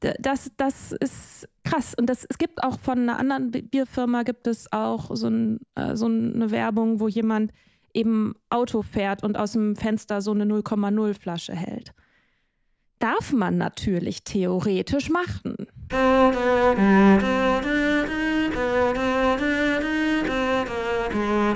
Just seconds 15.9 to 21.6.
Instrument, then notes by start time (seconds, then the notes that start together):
cello
15.91 C4
16.33 B3
16.76 G3
17.20 C4
17.63 D4
18.07 D#4
18.54 B3
18.95 C4
19.38 D4
19.81 D#4
20.27 C4
20.66 A#3
21.12 G#3